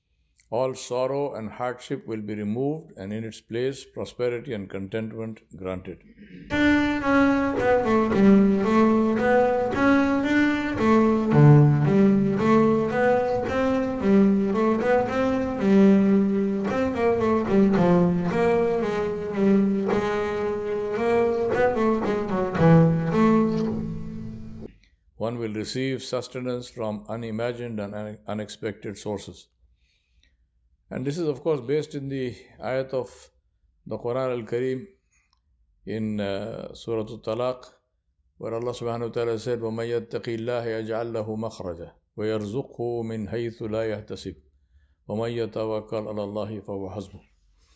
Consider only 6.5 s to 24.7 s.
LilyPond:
\new Staff \with { instrumentName = "double bass" } { \time 4/4 \tempo 4 = 112 d'4 cis'4 b8 a8 g4 | a4 b4 cis'4 d'4 | a4 d4 g4 a4 | b4 c'4 g4 a8 b8 |
c'4 g2 c'8 ais8 | a8 g8 f4 ais4 gis4 | g4 gis2 ais4 | b8 a8 gis8 fis8 e4 a4 | }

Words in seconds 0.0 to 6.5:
All sorrow and hardship will be removed, and in its place, prosperity and contentment granted.